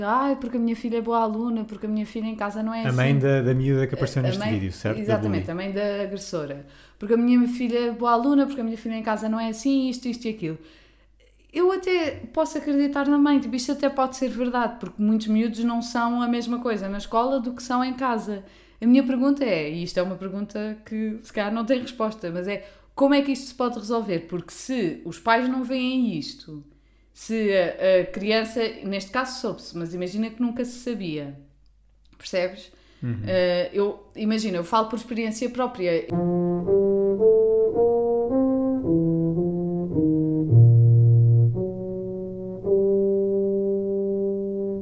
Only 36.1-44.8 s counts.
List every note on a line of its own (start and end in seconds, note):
36.10 36.65 F3
36.66 37.18 G3
37.18 37.73 A3
37.75 38.29 A#3
38.29 38.84 C4
38.85 39.35 E3
39.35 39.90 F3
39.92 40.47 D#3
40.49 41.54 A#2
41.54 42.63 F#3
42.65 44.81 G3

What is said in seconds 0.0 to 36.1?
ai, porque a minha filha é boa aluna, porque a minha filha em casa não é A assim. mãe da, da miúda que apareceu A neste mãe- vídeo, certo? Exatamente, a mãe da agressora. Porque a minha filha é boa aluna, porque a minha filha em casa não é assim, isto, isto e aquilo. Eu até posso acreditar na mãe, tipo, isto até pode ser verdade, porque muitos miúdos não são a mesma coisa na escola do que são em casa. A minha pergunta é, e isto é uma pergunta que se calhar não tem resposta, mas é como é que isto se pode resolver? Porque se os pais não veem isto, se a, a criança, neste caso soube-se, mas imagina que nunca se sabia, percebes? Uh, eu imagino, eu falo por experiência própria.